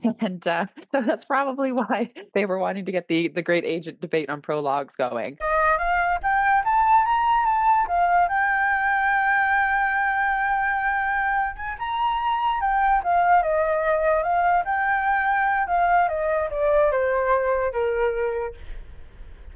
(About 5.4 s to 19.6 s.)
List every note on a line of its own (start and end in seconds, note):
5.40 5.78 D#5
5.78 6.19 F5
6.22 6.63 G5
6.64 7.05 A5
7.05 7.45 A#5
7.45 7.86 A5
7.87 8.28 F5
8.28 11.56 G5
11.56 11.76 G#5
11.78 12.60 A#5
12.60 13.01 G5
13.03 13.42 F5
13.42 14.23 D#5
14.23 14.64 F5
14.64 15.67 G5
15.67 16.08 F5
16.08 16.49 D#5
16.50 16.91 D5
16.91 17.72 C5
17.72 18.54 A#4